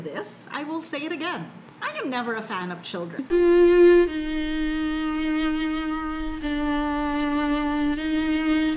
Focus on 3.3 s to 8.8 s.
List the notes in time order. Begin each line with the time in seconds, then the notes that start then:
3.30 F4
4.07 D#4
6.42 D4
7.97 D#4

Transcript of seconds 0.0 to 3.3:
this, I will say it again. I am never a fan of children.